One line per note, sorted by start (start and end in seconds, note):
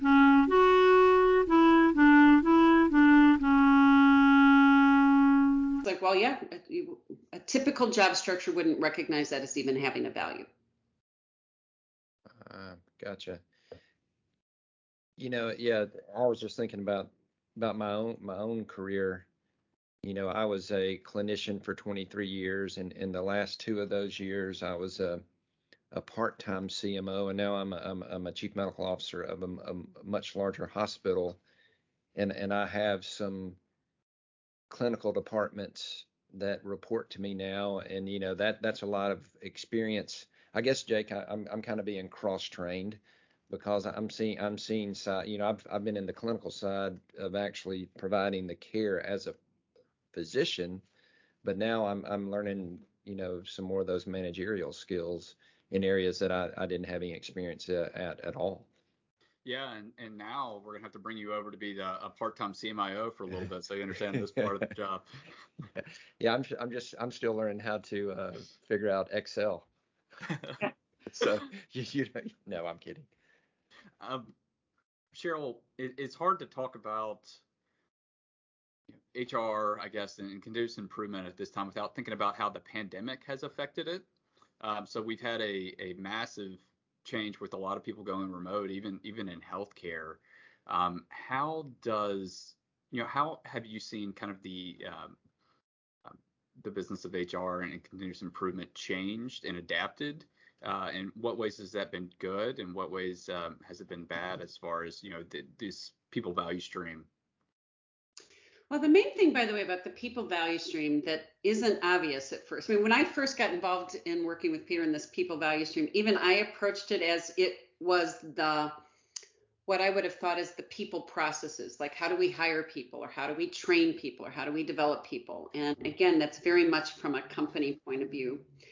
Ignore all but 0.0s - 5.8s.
0.00 0.47 C#4
0.47 1.45 F#4
1.46 1.93 E4
1.93 2.42 D4
2.42 2.89 E4
2.89 3.38 D4
3.39 5.83 C#4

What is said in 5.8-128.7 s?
like, well, yeah, a, a, typical job structure wouldn't recognize that as even having a value. Uh, gotcha. You know, yeah, I was just thinking about about my own my own career. You know, I was a clinician for 23 years, and in the last two of those years, I was a a part-time CMO, and now I'm a, I'm, I'm a chief medical officer of a, a much larger hospital, and and I have some clinical departments that report to me now, and you know that that's a lot of experience. I guess Jake, I, I'm I'm kind of being cross trained because I'm seeing I'm seeing side. You know, I've I've been in the clinical side of actually providing the care as a physician, but now I'm I'm learning you know some more of those managerial skills in areas that I, I didn't have any experience at at all. Yeah, and, and now we're gonna have to bring you over to be the, a part-time CMIO for a little bit, so you understand this part of the job. Yeah, I'm I'm just I'm still learning how to uh, figure out Excel. so you, you no, I'm kidding. Um, Cheryl, it, it's hard to talk about HR, I guess, and continuous improvement at this time without thinking about how the pandemic has affected it. Um, so we've had a a massive change with a lot of people going remote, even even in healthcare. Um, how does you know how have you seen kind of the um, um the business of HR and continuous improvement changed and adapted? Uh, in what ways has that been good, and what ways um, has it been bad as far as you know th- this people value stream? Well, the main thing, by the way, about the people value stream that isn't obvious at first. I mean, when I first got involved in working with Peter in this people value stream, even I approached it as it was the what I would have thought as the people processes, like how do we hire people or how do we train people or how do we develop people? And again, that's very much from a company point of view.